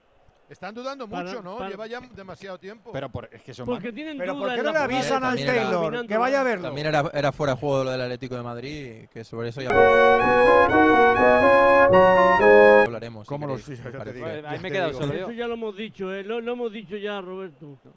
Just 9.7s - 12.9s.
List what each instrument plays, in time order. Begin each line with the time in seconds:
9.70 tuba A#3, trombone F#4, horn C#5, trumpet F#5
10.19 tuba B3, horn B4, trumpet G#5
10.44 tuba C#4, trombone F4
10.68 tuba D#4, trombone F#4, horn A#4, trumpet F#5
10.91 tuba A#3
11.15 tuba B3, horn D#5, trumpet G#5
11.40 tuba C#4, trombone F4, horn C#5
11.90 tuba F#3, trombone F#4, trumpet A#5
12.15 trombone F4
12.38 tuba G#3, trombone D#4, horn C5, trumpet G#5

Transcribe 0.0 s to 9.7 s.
Están dudando mucho, ¿no? Lleva ya demasiado tiempo. Pero por, es que son Porque tienen Pero ¿por qué no le avisan al Taylor? Que vaya a verlo. También era, era fuera de juego lo del Atlético de Madrid, que sobre eso ya